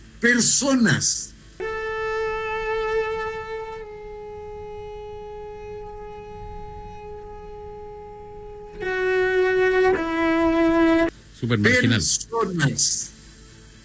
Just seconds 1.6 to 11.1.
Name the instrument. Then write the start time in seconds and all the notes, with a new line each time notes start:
cello
1.60 A4
3.81 G#4
8.81 F#4
9.96 E4